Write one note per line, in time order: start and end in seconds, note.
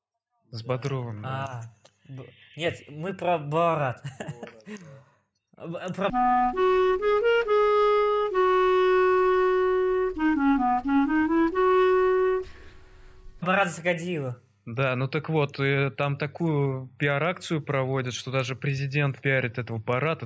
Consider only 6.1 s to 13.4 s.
6.10 6.53 B3
6.53 6.98 F#4
6.99 7.21 G#4
7.21 7.44 A#4
7.45 8.31 G#4
8.31 10.11 F#4
10.15 10.35 D#4
10.35 10.57 C#4
10.57 10.80 B3
10.84 11.06 C#4
11.06 11.27 D#4
11.27 11.49 E4
11.52 12.42 F#4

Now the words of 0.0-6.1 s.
С Бодровым, да. А, нет, мы про Барат. Про